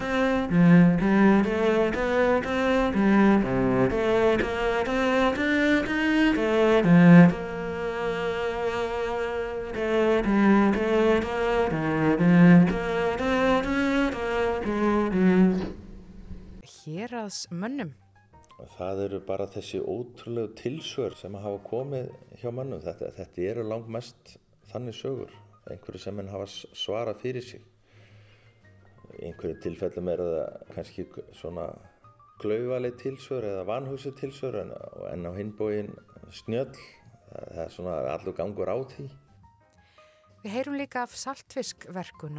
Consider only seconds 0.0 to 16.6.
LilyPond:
\new Staff \with { instrumentName = "cello" } { \time 4/4 \tempo 4 = 123 c'4 f4 g4 a4 | b4 c'4 g4 c4 | a4 ais4 c'4 d'4 | dis'4 a4 f4 ais4~ |
ais1 | a4 g4 a4 ais4 | dis4 f4 ais4 c'4 | cis'4 ais4 gis4 fis4 | }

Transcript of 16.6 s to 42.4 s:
héraðsmönnum Það eru bara þessi ótrúlegu tilsvör sem hafa komið hjá mannum. Þetta, þetta eru langt mest þannig sögur, einhverju sem henn hafa svarað fyrir sig. Einhverju tilfellum er það kannski svona glauvaleg tilsvör eða vanhugsi tilsvör en, en á hinbóin snjöll. Það er svona allur gangur á því. Við heyrum líka af saltfiskverkun